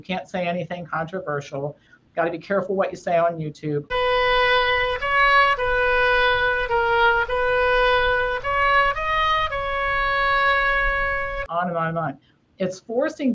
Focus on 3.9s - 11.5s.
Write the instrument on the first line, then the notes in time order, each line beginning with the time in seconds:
oboe
3.90 B4
5.00 C#5
5.57 B4
6.69 A#4
7.28 B4
8.43 C#5
8.94 D#5
9.50 C#5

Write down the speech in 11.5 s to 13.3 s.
on and on and on. It's forcing